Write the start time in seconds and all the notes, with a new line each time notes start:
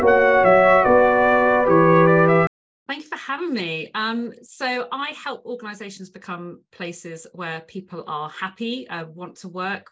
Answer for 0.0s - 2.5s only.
0.00 A#3 F#4 C#5 F#5
0.43 F#3 E5
0.83 B3 B4 D5
1.65 E3 G4 C#5
2.06 D5
2.27 E5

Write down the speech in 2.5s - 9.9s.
Thank you for having me. Um, so I help organisations become places where people are happy, uh, want to work,